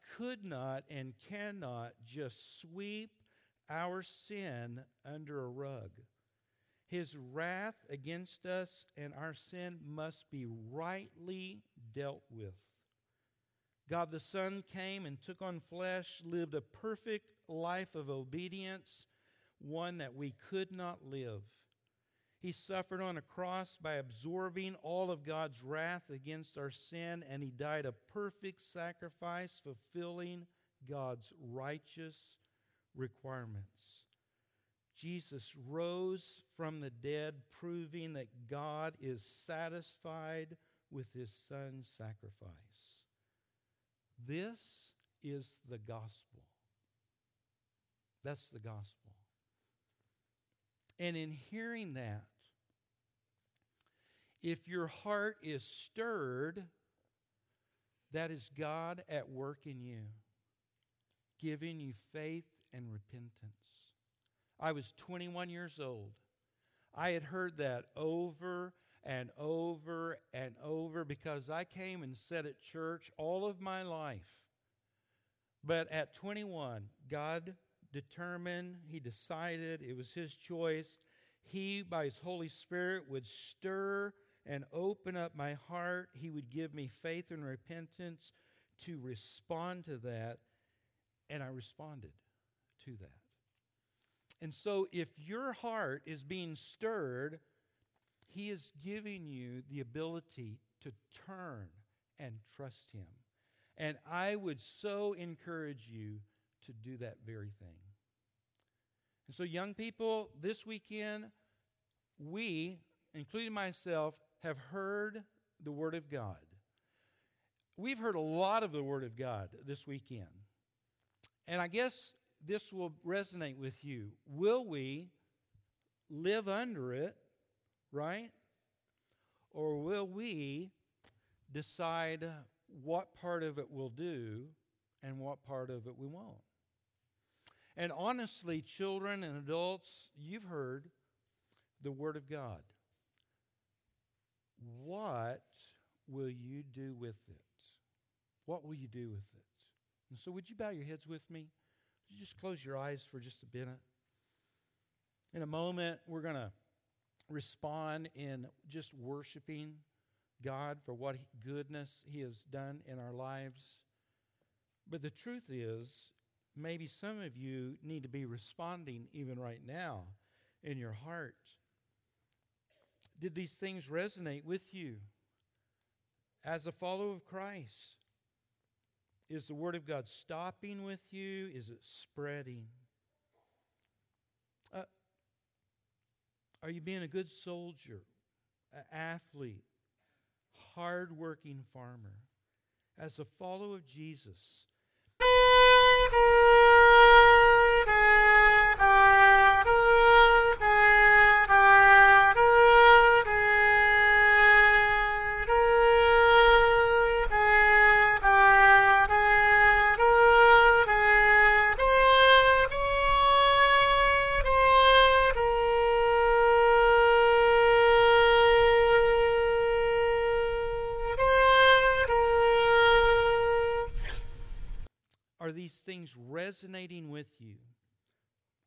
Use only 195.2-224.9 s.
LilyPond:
\new Staff \with { instrumentName = "oboe" } { \time 4/4 \tempo 4 = 67 b'4 ais'2 gis'4 | g'4 ais'4 gis'4 g'4 | ais'4 gis'2~ gis'8 ais'8~ | ais'4. gis'4 g'4 gis'8~ |
gis'8 ais'4 gis'4 c''4 cis''8~ | cis''4. c''4 ais'4.~ | ais'1~ | ais'4 c''4 ais'2 | }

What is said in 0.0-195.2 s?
could not and cannot just sweep our sin under a rug. His wrath against us and our sin must be rightly dealt with. God the Son came and took on flesh, lived a perfect life of obedience, one that we could not live. He suffered on a cross by absorbing all of God's wrath against our sin, and he died a perfect sacrifice, fulfilling God's righteous requirements. Jesus rose from the dead, proving that God is satisfied with his son's sacrifice. This is the gospel. That's the gospel. And in hearing that, if your heart is stirred, that is God at work in you, giving you faith and repentance. I was 21 years old. I had heard that over and over and over because I came and sat at church all of my life. But at 21, God determined, He decided, it was His choice. He, by His Holy Spirit, would stir and open up my heart. He would give me faith and repentance to respond to that. And I responded to that. And so, if your heart is being stirred, He is giving you the ability to turn and trust Him. And I would so encourage you to do that very thing. And so, young people, this weekend, we, including myself, have heard the Word of God. We've heard a lot of the Word of God this weekend. And I guess this will resonate with you. Will we live under it, right? Or will we decide what part of it we'll do and what part of it we won't? And honestly, children and adults, you've heard the Word of God. What will you do with it? What will you do with it? And so, would you bow your heads with me? Would you just close your eyes for just a minute? In a moment, we're going to respond in just worshiping God for what goodness He has done in our lives. But the truth is, maybe some of you need to be responding even right now in your heart. Did these things resonate with you as a follower of Christ? Is the Word of God stopping with you? Is it spreading? Uh, are you being a good soldier, an athlete, hardworking farmer? As a follower of Jesus,